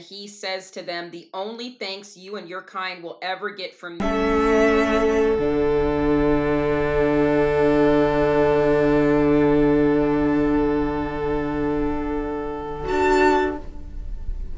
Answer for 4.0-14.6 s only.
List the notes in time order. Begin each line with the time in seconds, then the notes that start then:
4.00 A3 C#4 A4 E5
5.34 D3 D4 F#5
12.84 D4 F#4 A5